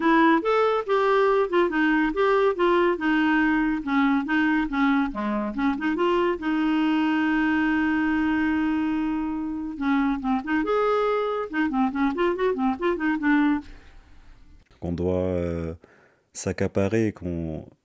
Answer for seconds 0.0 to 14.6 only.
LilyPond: \new Staff \with { instrumentName = "clarinet" } { \time 4/4 \tempo 4 = 141 e'4 a'4 g'4. f'8 | dis'4 g'4 f'4 dis'4~ | dis'4 cis'4 dis'4 cis'4 | gis4 cis'8 dis'8 f'4 dis'4~ |
dis'1~ | dis'2. cis'4 | c'8 dis'8 gis'2 dis'8 c'8 | cis'8 f'8 fis'8 c'8 f'8 dis'8 d'4 | }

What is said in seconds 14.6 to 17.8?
qu'on doit euh, s'accaparer, qu'on,